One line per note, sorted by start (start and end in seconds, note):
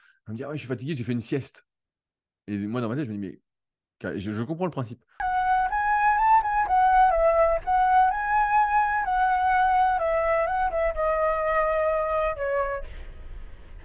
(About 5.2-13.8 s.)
5.20 5.68 F#5
5.70 6.17 G#5
6.17 6.41 A5
6.42 6.66 G#5
6.67 7.10 F#5
7.10 7.58 E5
7.64 8.10 F#5
8.10 9.04 G#5
9.04 9.99 F#5
9.99 10.46 E5
10.46 10.70 F#5
10.70 10.94 E5
10.94 12.36 D#5
12.36 12.83 C#5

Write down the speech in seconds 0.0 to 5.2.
Elle me dit, ah, je suis fatigué, j'ai fait une sieste. Et moi, dans ma tête, je me dis, mais je comprends le principe.